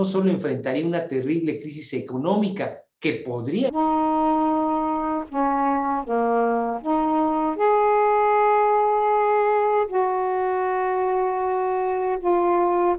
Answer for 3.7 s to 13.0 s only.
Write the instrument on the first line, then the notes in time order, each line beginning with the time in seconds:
saxophone
3.70 D#4
5.29 C#4
6.04 A#3
6.81 D#4
7.56 G#4
9.87 F#4
12.19 F4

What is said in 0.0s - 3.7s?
solo enfrentaría una terrible crisis económica que podría